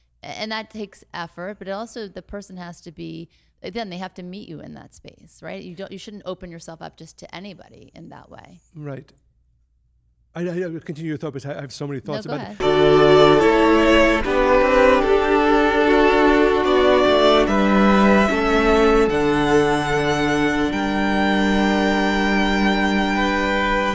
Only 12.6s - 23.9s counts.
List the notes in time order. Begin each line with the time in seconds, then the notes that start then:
12.60 D3 F#4 A4 D5
13.39 A3 E4 C#5
14.24 B3 D4 G4 B4
14.61 C4
15.01 D4 A4
15.86 F#4
16.64 B3 D5
17.06 A3
17.46 G3 B4 E5
18.27 A3 C#4 A4
19.07 D3 D4 F#5
20.71 G3 A#4 G5
23.15 B4